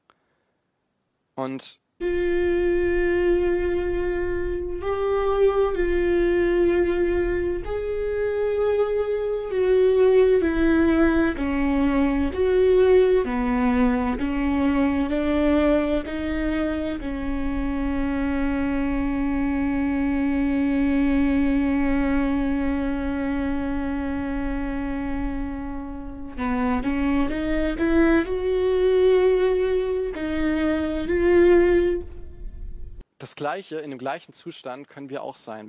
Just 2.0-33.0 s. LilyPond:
\new Staff \with { instrumentName = "viola" } { \time 4/4 \tempo 4 = 64 f'2. g'4 | f'2 gis'2 | fis'4 e'4 cis'4 fis'4 | b4 cis'4 d'4 dis'4 |
cis'1~ | cis'1~ | cis'2 b8 cis'8 dis'8 e'8 | fis'2 dis'4 f'4 | }